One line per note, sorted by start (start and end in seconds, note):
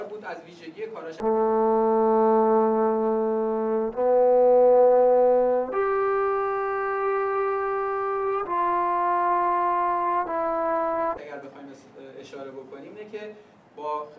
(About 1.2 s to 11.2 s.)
1.20 3.92 A3
3.92 5.72 B3
5.72 8.45 G4
8.45 10.26 F4
10.26 11.17 E4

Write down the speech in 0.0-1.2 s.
بود. از ویژگی کاراش